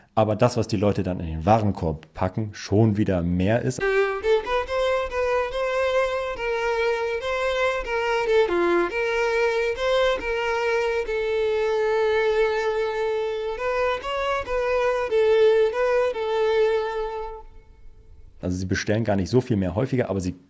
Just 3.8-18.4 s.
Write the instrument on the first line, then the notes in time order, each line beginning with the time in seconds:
violin
3.80 G4
4.22 A4
4.45 B4
4.67 C5
5.10 B4
5.51 C5
6.36 A#4
7.20 C5
7.84 A#4
8.27 A4
8.48 F4
8.89 A#4
9.76 C5
10.20 A#4
11.06 A4
13.57 B4
14.02 C#5
14.45 B4
15.09 A4
15.72 B4
16.13 A4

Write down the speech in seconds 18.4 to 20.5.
Also sie bestellen gar nicht so viel mehr häufiger, aber sie